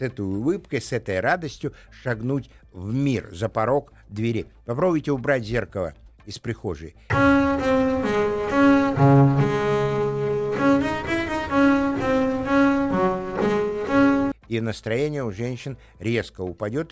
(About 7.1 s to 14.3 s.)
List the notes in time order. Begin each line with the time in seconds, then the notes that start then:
7.12 C#4
7.59 C4
8.03 G#3
8.50 C#4
8.96 C#3
9.39 G#3
10.58 C#4
10.81 D#4
11.07 E4
11.27 D#4
11.49 C#4
12.00 C4
12.45 C#4
12.90 F#3
13.40 G#3
13.87 C#4